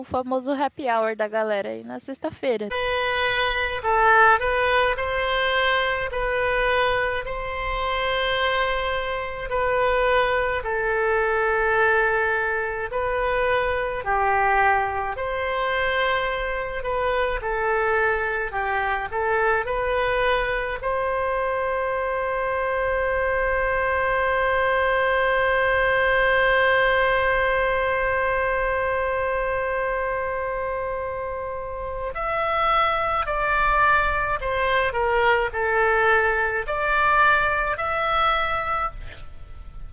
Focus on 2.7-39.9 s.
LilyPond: \new Staff \with { instrumentName = "oboe" } { \time 4/4 \tempo 4 = 53 b'4 a'8 b'8 c''4 b'4 | c''2 b'4 a'4~ | a'4 b'4 g'4 c''4~ | c''8 b'8 a'4 g'8 a'8 b'4 |
c''1~ | c''1~ | c''2 e''4 d''4 | c''8 ais'8 a'4 d''4 e''4 | }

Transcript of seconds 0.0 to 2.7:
o famoso happy hour da galera aí na sexta-feira,